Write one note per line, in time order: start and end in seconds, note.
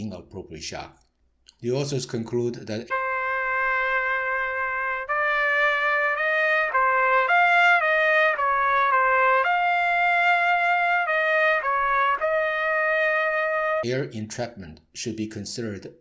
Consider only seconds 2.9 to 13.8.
2.90 5.08 C5
5.08 6.16 D5
6.16 6.70 D#5
6.73 7.28 C5
7.28 7.80 F5
7.80 8.35 D#5
8.37 8.91 C#5
8.91 9.44 C5
9.44 11.06 F5
11.06 11.61 D#5
11.62 12.17 C#5
12.20 13.83 D#5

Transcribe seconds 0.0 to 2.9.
inappropriate shock. The authors conclude that